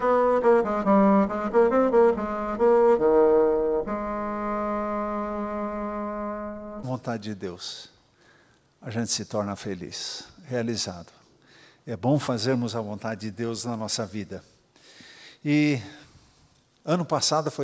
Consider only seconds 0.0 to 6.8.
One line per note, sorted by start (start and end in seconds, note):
0.00 0.41 B3
0.42 0.63 A#3
0.64 0.84 G#3
0.84 1.27 G3
1.28 1.49 G#3
1.52 1.69 A#3
1.69 1.91 C4
1.91 2.12 A#3
2.16 2.58 G#3
2.58 2.98 A#3
2.98 3.83 D#3
3.86 6.83 G#3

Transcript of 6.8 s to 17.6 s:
vontade de Deus, a gente se torna feliz, realizado. É bom fazermos a vontade de Deus na nossa vida. E ano passado foi